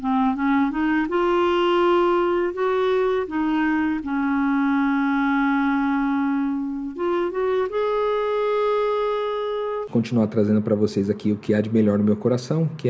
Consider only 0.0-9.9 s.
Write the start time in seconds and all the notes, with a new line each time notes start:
0.00 C4
0.35 C#4
0.70 D#4
1.08 F4
2.53 F#4
3.27 D#4
4.03 C#4
6.95 F4
7.31 F#4
7.69 G#4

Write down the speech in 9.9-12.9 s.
continuar trazendo para vocês aqui o que há de melhor no meu coração, o que